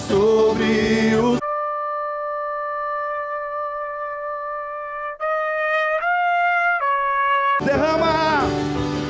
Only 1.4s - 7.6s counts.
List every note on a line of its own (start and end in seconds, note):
1.40 5.19 D5
5.19 5.99 D#5
6.00 6.80 F5
6.80 7.60 C#5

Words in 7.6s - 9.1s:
derrama,